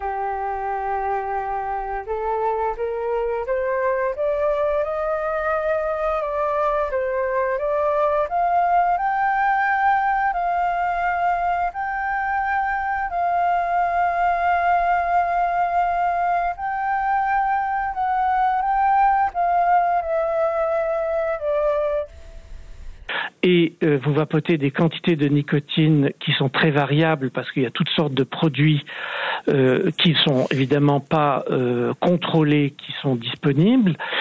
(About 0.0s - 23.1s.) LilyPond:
\new Staff \with { instrumentName = "flute" } { \time 4/4 \tempo 4 = 87 g'2. a'4 | ais'4 c''4 d''4 dis''4~ | dis''4 d''4 c''4 d''4 | f''4 g''2 f''4~ |
f''4 g''2 f''4~ | f''1 | g''2 fis''4 g''4 | f''4 e''2 d''4 | }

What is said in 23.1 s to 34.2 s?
et euh, vous vapotez des quantités de nicotine qui sont très variables parce qu'il y a toutes sortes de produits euh, qui sont évidemment pas euh, contrôlés, qui sont disponibles